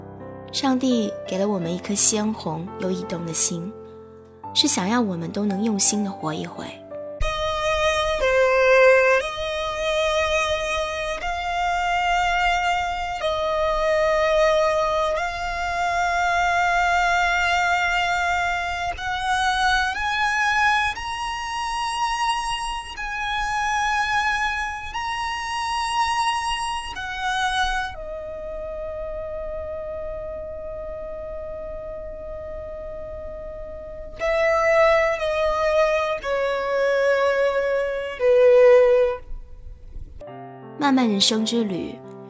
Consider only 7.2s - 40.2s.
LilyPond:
\new Staff \with { instrumentName = "violin" } { \time 4/4 \tempo 4 = 60 dis''4 c''4 dis''2 | f''2 dis''2 | f''2.~ f''8. fis''16~ | fis''8. gis''4 ais''2 gis''16~ |
gis''4.~ gis''16 ais''2 fis''16~ | fis''8. dis''2.~ dis''16~ | dis''2. e''4 | dis''4 cis''2 b'4 | }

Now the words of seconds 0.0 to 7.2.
上帝给了我们一颗鲜红又易动的心，是想要我们都能用心的活一回。